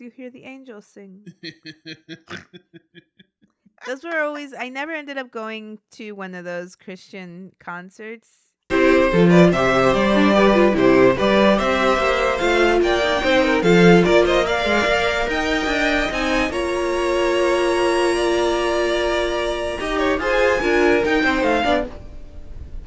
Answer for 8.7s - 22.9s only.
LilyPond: <<
  \new Staff \with { instrumentName = "violin" } { \time 4/4 \tempo 4 = 146 c''4. d''8 e''4 d''4~ | d''4 c''4 d''4 e''4~ | e''4 f''4 g''2 | f''4 d''8 dis''8 f''2 |
g''2 gis''4 ais''4~ | ais''1~ | ais''1 | gis''2 g''4 f''4 | }
  \new Staff \with { instrumentName = "violin" } { \time 4/4 g'4 a'8 b'8 c''2 | b'4 g'4 b'4 c''4~ | c''2 d''4 c''8 ais'8 | a'4 ais'8 c''8 d''2 |
dis''2. cis''4~ | cis''2. d''4~ | d''2. dis''8 cis''8 | c''4 ais'4. c''4 d''8 | }
  \new Staff \with { instrumentName = "viola" } { \time 4/4 e'4 f'4 g'4. d'8 | g'8 f'8 e'4 g'2~ | g'4 f'4. dis'16 d'16 dis'4 | f'2 ais'2~ |
ais'2 dis'4 f'4~ | f'1~ | f'2. g'4 | gis'4 f'4 dis'4. d'8 | }
  \new Staff \with { instrumentName = "cello" } { \time 4/4 c'4 f4 c4 g4~ | g4 c4 g4 c'4 | ais4 a4 ais4 c'4 | f4 ais4. gis8 ais4 |
dis'4 d'4 c'4 ais4~ | ais1~ | ais2. dis'4 | f'4 d'4 dis'8 c'8 a8 b8 | }
>>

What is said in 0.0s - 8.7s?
You hear the angels sing. those were always I never ended up going to one of those Christian concerts